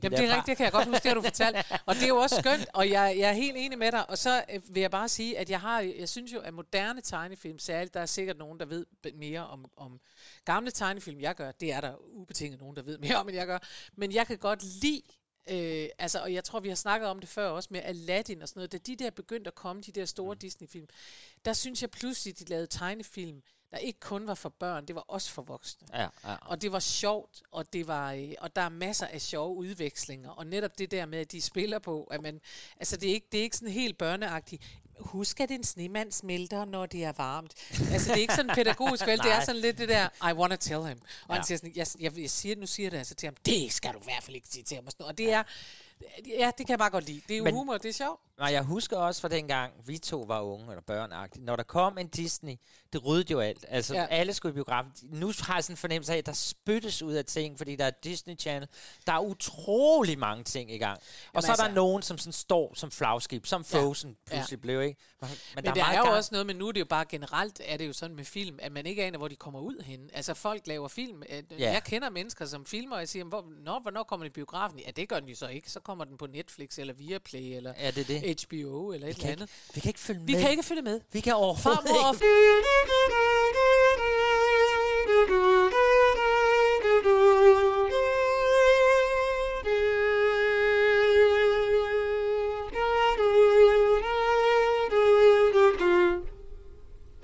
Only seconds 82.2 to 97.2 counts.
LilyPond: \new Staff \with { instrumentName = "violin" } { \time 4/4 \tempo 4 = 137 gis'4 cis''8 c''8 ais'4 c''4 | ais'2~ ais'8 gis'8 fis'4 | b'4 ais'4. gis'8 g'4~ | g'4 c''2.~ |
c''4 gis'2.~ | gis'1 | ais'4 gis'2 ais'4~ | ais'4 gis'4. g'8 f'4 | }